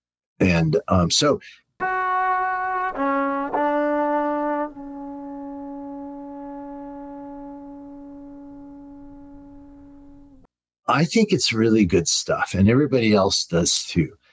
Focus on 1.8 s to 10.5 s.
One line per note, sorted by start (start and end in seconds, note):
1.80 2.94 F#4
2.95 3.53 C#4
3.54 4.69 D4
4.69 10.45 C#4